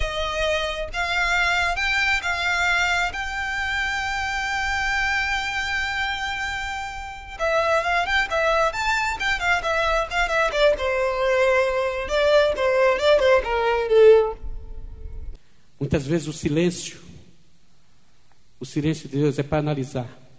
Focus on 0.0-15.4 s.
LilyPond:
\new Staff \with { instrumentName = "violin" } { \time 4/4 \tempo 4 = 134 dis''2 f''2 | g''4 f''2 g''4~ | g''1~ | g''1~ |
g''8 e''4 f''8 g''8 e''4 a''8~ | a''8 g''8 f''8 e''4 f''8 e''8 d''8 | c''2. d''4 | c''4 d''8 c''8 ais'4 a'4 | }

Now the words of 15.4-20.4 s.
Muitas vezes o silêncio, o silêncio de Deus é para analisar